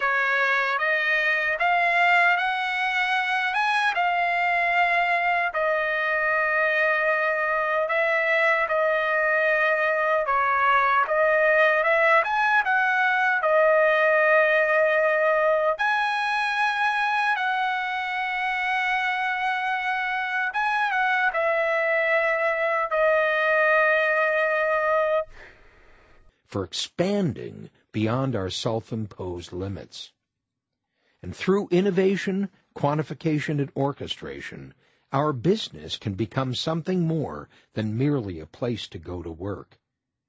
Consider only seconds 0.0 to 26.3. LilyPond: \new Staff \with { instrumentName = "trumpet" } { \time 4/4 \tempo 4 = 76 cis''4 dis''4 f''4 fis''4~ | fis''8 gis''8 f''2 dis''4~ | dis''2 e''4 dis''4~ | dis''4 cis''4 dis''4 e''8 gis''8 |
fis''4 dis''2. | gis''2 fis''2~ | fis''2 gis''8 fis''8 e''4~ | e''4 dis''2. | }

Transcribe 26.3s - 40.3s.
for expanding beyond our self-imposed limits. And through innovation, quantification, and orchestration, our business can become something more than merely a place to go to work.